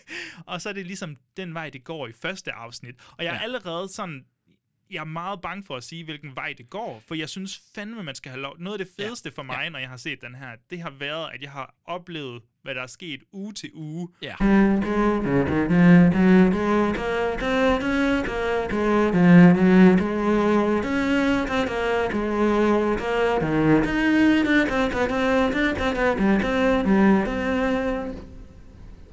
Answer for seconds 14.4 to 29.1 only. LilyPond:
\new Staff \with { instrumentName = "cello" } { \time 4/4 \tempo 4 = 140 g4 gis4 cis8 dis8 f4 | fis4 gis4 ais4 c'4 | cis'4 ais4 gis4 f4 | fis4 gis2 cis'4~ |
cis'8 c'8 ais4 gis2 | ais4 dis4 dis'4. d'8 | c'8 b8 c'4 d'8 c'8 b8 g8 | c'4 g4 c'2 | }